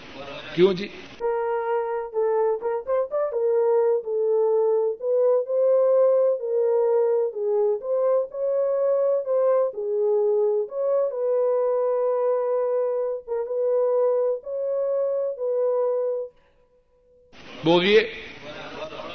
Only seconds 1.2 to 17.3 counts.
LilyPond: \new Staff \with { instrumentName = "horn" } { \time 4/4 \tempo 4 = 127 ais'2 a'4 ais'8 c''8 | d''8 ais'4. a'2 | b'4 c''2 ais'4~ | ais'4 gis'4 c''4 cis''4~ |
cis''4 c''4 gis'2 | cis''4 b'2.~ | b'4. ais'8 b'2 | cis''2 b'2 | }